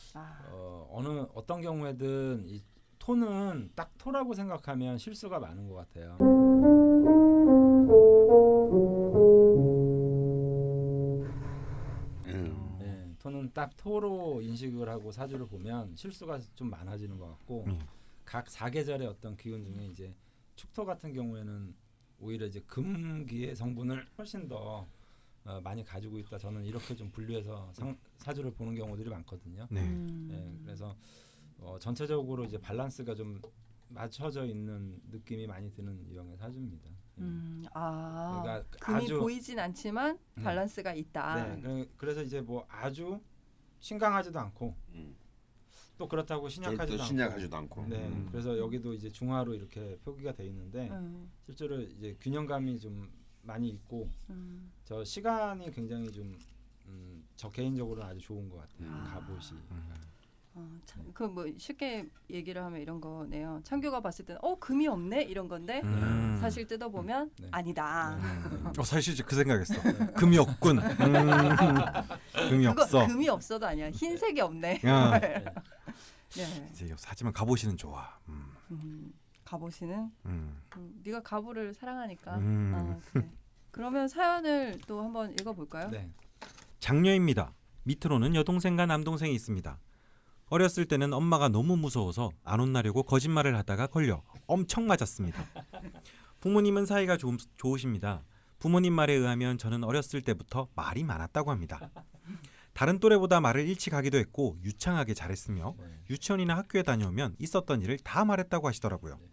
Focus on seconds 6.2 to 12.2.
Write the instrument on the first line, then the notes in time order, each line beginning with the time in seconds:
tuba
6.20 C4
6.61 D4
7.05 D#4
7.46 C4
7.88 A3
8.28 A#3
8.71 F#3
9.13 G#3
9.54 C#3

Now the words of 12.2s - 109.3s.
음. 예, 토는 딱 토로 인식을 하고 사주를 보면 실수가 좀 많아지는 것 같고 음. 각 사계절의 어떤 기운 중에 이제 축토 같은 경우에는 오히려 이제 금기의 성분을 훨씬 더 어, 많이 가지고 있다. 저는 이렇게 좀 분류해서 상, 사주를 보는 경우들이 많거든요. 네. 음. 예, 그래서 어, 전체적으로 이제 밸런스가 좀 맞춰져 있는 느낌이 많이 드는 유형의 사주입니다. 예. 음. 아. 그러니까 금이 아주- 보이진 않지만 네. 밸런스가 있다. 네, 그- 그래서 이제 뭐 아주 신강하지도 않고 음. 또 그렇다고 또 신약하지도 않고. 신약하지도 않고. 네, 음. 그래서 여기도 이제 중화로 이렇게 표기가 돼 있는데 음. 실제로 이제 균형감이 좀 많이 있고 음. 저 시간이 굉장히 좀 음, 저 개인적으로는 아주 좋은 것 같아요. 음. 갑옷이. 음. 어, 그뭐 쉽게 얘기를 하면 이런 거네요. 창규가 봤을 때는 어 금이 없네 이런 건데 음. 사실 뜯어 보면 네. 아니다. 어, 사실 그 생각했어. 금이 없군. 음, 금이 없어. 금이 없어도 아니야. 흰색이 없네. 야. 네. 이제 하지만 갑오시는 좋아. 음, 음, 음. 음, 네가 가부를 사랑하니까. 음. 아, 그래. 그러면 사연을 또 한번 읽어볼까요? 네. 장녀입니다. 밑으로는 여동생과 남동생이 있습니다. 어렸을 때는 엄마가 너무 무서워서 안 혼나려고 거짓말을 하다가 걸려 엄청 맞았습니다. 부모님은 사이가 좋, 좋으십니다. 부모님 말에 의하면 저는 어렸을 때부터 말이 많았다고 합니다. 다른 또래보다 말을 일찍 하기도 했고 유창하게 잘했으며 네. 유치원이나 학교에 다녀오면 있었던 일을 다 말했다고 하시더라고요.